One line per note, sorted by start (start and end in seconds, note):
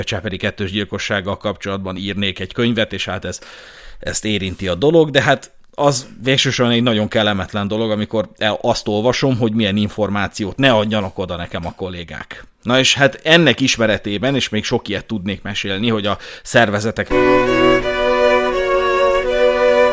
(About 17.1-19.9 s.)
17.10 17.79 B2
17.10 17.45 D4
17.10 17.81 F#4
17.10 17.46 B4
17.46 17.80 E4
17.46 17.82 C#5
17.80 18.53 B3
17.80 19.93 F#4
17.80 18.53 B4
17.80 18.51 D5
18.51 19.22 A#3
18.51 19.23 C#5
18.51 19.24 C#5
19.22 19.93 B3
19.22 19.93 B4
19.29 19.93 D5